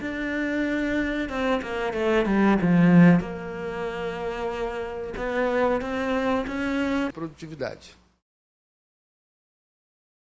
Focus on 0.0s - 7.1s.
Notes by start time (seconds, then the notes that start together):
0.00 D4
1.29 C4
1.62 A#3
1.93 A3
2.26 G3
2.61 F3
3.20 A#3
5.16 B3
5.81 C4
6.47 C#4